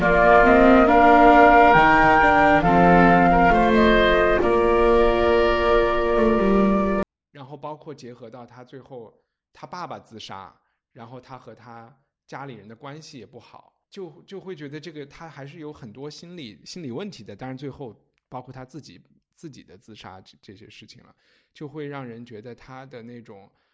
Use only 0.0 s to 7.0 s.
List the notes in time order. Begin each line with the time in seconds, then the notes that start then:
0.00 A#3 F4 D5
0.44 C4 D#5
0.86 D4 A#4 F5
1.72 D#3 D#4 G5
2.21 D4
2.61 F3 C4 A4 F5
3.31 A#4
3.49 A3 F4 C5
3.73 D#5
4.41 A#3 A#4 D5
6.16 A3
6.37 G3